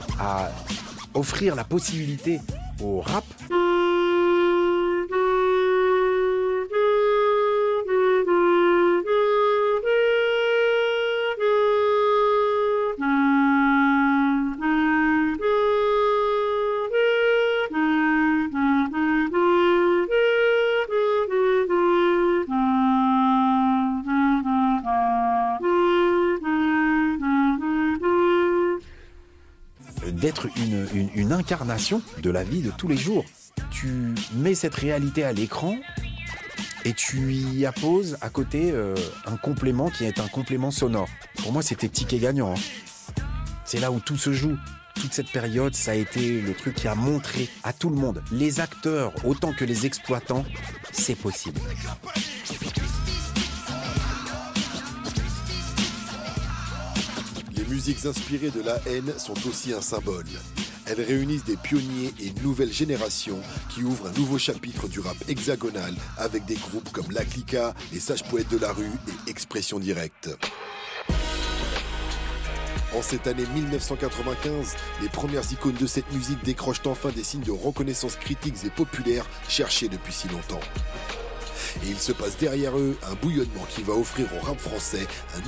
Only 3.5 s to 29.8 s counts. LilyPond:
\new Staff \with { instrumentName = "clarinet" } { \time 4/4 \tempo 4 = 76 f'2 fis'2 | gis'4. fis'8 f'4 gis'4 | ais'2 gis'2 | cis'2 dis'4 gis'4~ |
gis'4 ais'4 dis'4 cis'8 dis'8 | f'4 ais'4 gis'8 fis'8 f'4 | c'2 cis'8 c'8 ais4 | f'4 dis'4 cis'8 dis'8 f'4 | }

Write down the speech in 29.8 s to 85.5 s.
d'être une, une, incarnation de la vie de tous les jours. Tu mets cette réalité à l'écran et tu y apposes à côté euh, un complément qui est un complément sonore. Pour moi, c'était ticket gagnant. Hein. C'est là où tout se joue. Toute cette période, ça a été le truc qui a montré à tout le monde, les acteurs autant que les exploitants, c'est possible. Les musiques inspirées de la haine sont aussi un symbole. Elles réunissent des pionniers et une nouvelle génération qui ouvrent un nouveau chapitre du rap hexagonal avec des groupes comme La Clica, Les Sages Poètes de la Rue et Expression Directe. En cette année 1995, les premières icônes de cette musique décrochent enfin des signes de reconnaissance critiques et populaires cherchés depuis si longtemps. Et il se passe derrière eux un bouillonnement qui va offrir au rap français un